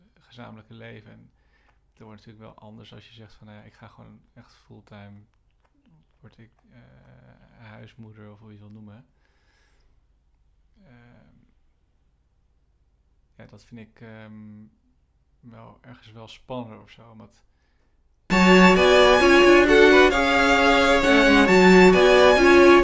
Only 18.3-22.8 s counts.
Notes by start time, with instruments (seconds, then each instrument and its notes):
18.30 cello F#3, viola F#4, violin C#5 A5
18.75 cello B3, violin D5 G#5
19.20 cello C#4, viola F4, violin C#5
19.44 cello D4
19.65 viola F#4, violin A4 F#5
19.90 violin B4
20.10 cello C#4, viola G#4, violin C#5 F5
21.02 cello A3, viola C#4, violin F#5
21.26 cello G#3
21.46 cello F#3, viola F#4, violin A5
21.92 cello B3, violin D5 G#5
22.36 cello C#4, viola F4
22.42 violin C#5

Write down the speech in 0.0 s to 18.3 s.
gezamenlijke leven. En het wordt natuurlijk wel anders als je zegt van, nou ja, ik ga gewoon echt fulltime, word ik huismoeder of hoe je het wil noemen. Ehm, ja, dat vind ik ehm, wel ergens wel spannender of zo. Omdat,